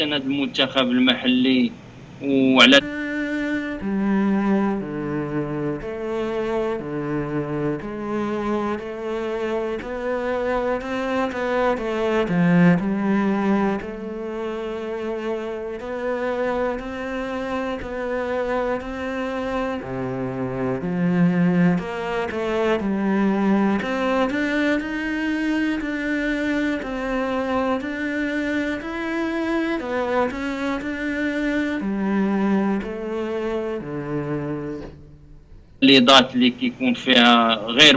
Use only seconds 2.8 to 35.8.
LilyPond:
\new Staff \with { instrumentName = "cello" } { \time 4/4 \tempo 4 = 60 d'4 g4 d4 a4 | d4 gis4 a4 b4 | c'8 b8 a8 f8 g4 a4~ | a4 b4 c'4 b4 |
c'4 c4 f4 ais8 a8 | g4 c'8 d'8 dis'4 d'4 | c'4 d'4 e'4 b8 cis'8 | d'4 g4 a4 d4 | }